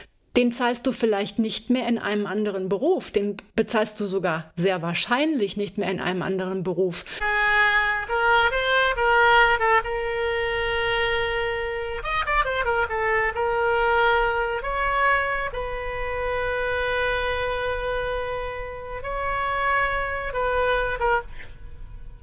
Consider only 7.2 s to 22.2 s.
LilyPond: \new Staff \with { instrumentName = "oboe" } { \time 4/4 \tempo 4 = 137 gis'2 ais'4 c''4 | ais'4. a'8 ais'2~ | ais'2. dis''8 d''8 | c''8 ais'8 a'4 ais'2~ |
ais'4 cis''2 b'4~ | b'1~ | b'2. cis''4~ | cis''2 b'4. ais'8 | }